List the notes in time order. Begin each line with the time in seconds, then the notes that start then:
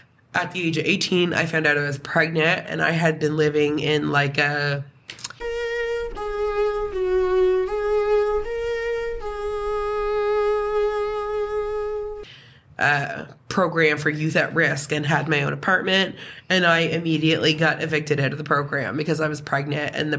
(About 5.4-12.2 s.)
5.40 A#4
6.16 G#4
6.92 F#4
7.67 G#4
8.44 A#4
9.20 G#4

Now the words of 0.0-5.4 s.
At the age of 18, I found out I was pregnant and I had been living in like a,